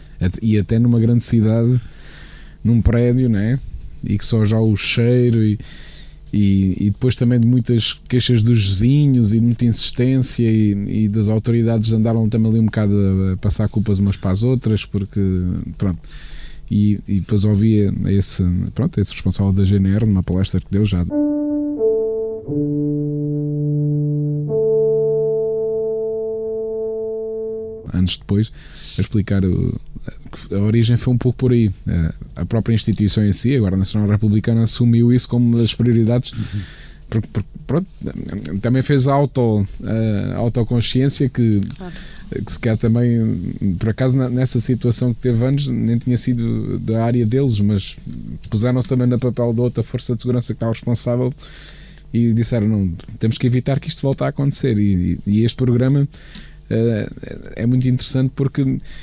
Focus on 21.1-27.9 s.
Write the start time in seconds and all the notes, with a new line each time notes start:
21.10 D4
21.77 A3
22.48 D3
24.47 A3